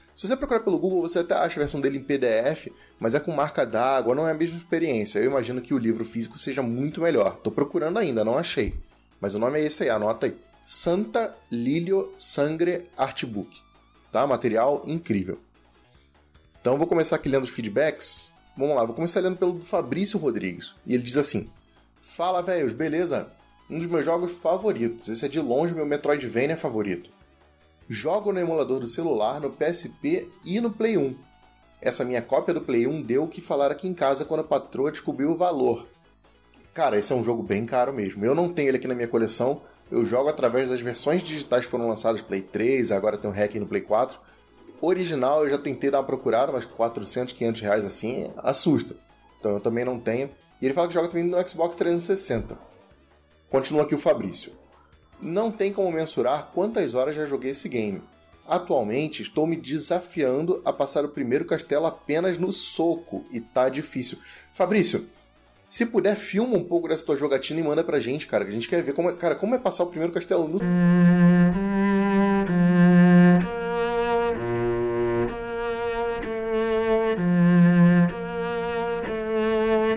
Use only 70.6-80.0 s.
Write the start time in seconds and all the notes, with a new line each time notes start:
70.60 F3
71.52 G3
72.47 F3
73.41 A#3
74.36 A#2
75.28 A#3
76.24 A3
77.16 F3
78.09 A#3
79.07 A3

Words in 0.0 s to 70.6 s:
Se você procurar pelo Google, você até acha a versão dele em PDF, mas é com marca d'água, não é a mesma experiência. Eu imagino que o livro físico seja muito melhor. Tô procurando ainda, não achei. Mas o nome é esse aí, anota aí. Santa Lilio Sangre Artbook. Tá? Material incrível. Então vou começar aqui lendo os feedbacks. Vamos lá, vou começar lendo pelo do Fabrício Rodrigues. E ele diz assim: Fala, velhos, beleza? Um dos meus jogos favoritos. Esse é de longe meu Metroidvania favorito. Jogo no emulador do celular, no PSP e no Play 1. Essa minha cópia do Play 1 deu o que falar aqui em casa quando a patroa descobriu o valor. Cara, esse é um jogo bem caro mesmo. Eu não tenho ele aqui na minha coleção, eu jogo através das versões digitais que foram lançadas Play 3, agora tem o um hack no Play 4. Original eu já tentei dar uma procurada, mas 400, 500 reais assim, assusta. Então eu também não tenho. E ele fala que joga também no Xbox 360. Continua aqui o Fabrício. Não tem como mensurar quantas horas já joguei esse game. Atualmente estou me desafiando a passar o primeiro castelo apenas no soco e tá difícil. Fabrício, se puder, filma um pouco dessa tua jogatina e manda pra gente, cara. Que a gente quer ver como é, cara, como é passar o primeiro castelo no